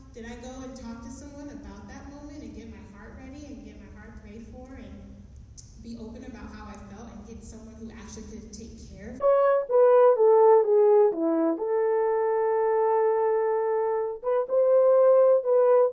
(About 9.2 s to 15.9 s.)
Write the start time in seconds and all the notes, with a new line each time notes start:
9.20 C#5
9.69 B4
10.16 A4
10.64 G#4
11.12 E4
11.57 A4
14.22 B4
14.48 C5
15.43 B4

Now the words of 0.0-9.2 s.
did I go and talk to someone about that moment and get my heart ready and get my heart prayed for and be open about how I felt and get someone who actually could take care of